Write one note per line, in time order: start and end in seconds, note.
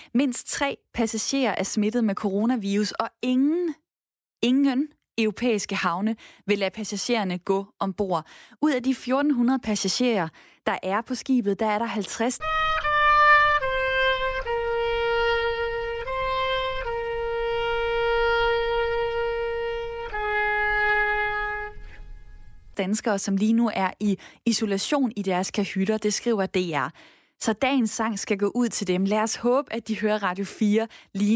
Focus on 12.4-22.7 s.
12.40 12.81 D#5
12.82 13.61 D5
13.61 14.42 C5
14.45 16.05 A#4
16.05 16.84 C5
16.84 20.09 A#4
20.12 21.74 G#4